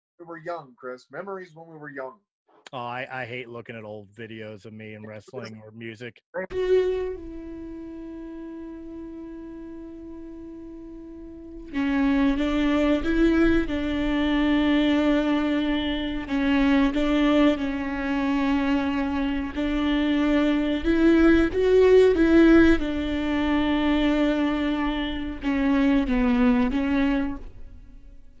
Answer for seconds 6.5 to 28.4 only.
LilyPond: \new Staff \with { instrumentName = "viola" } { \time 4/4 \tempo 4 = 92 fis'4 e'2.~ | e'1 | cis'4 d'4 e'4 d'4~ | d'2. cis'4 |
d'4 cis'2. | d'2 e'4 fis'4 | e'4 d'2.~ | d'4 cis'4 b4 cis'4 | }